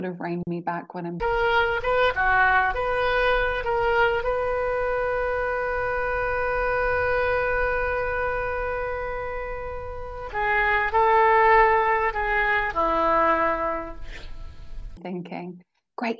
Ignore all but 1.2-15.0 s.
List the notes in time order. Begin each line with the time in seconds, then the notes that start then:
1.20 A#4
1.83 B4
2.15 F#4
2.74 B4
3.64 A#4
4.23 B4
10.32 G#4
10.92 A4
12.13 G#4
12.74 E4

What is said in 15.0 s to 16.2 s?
thinking, great,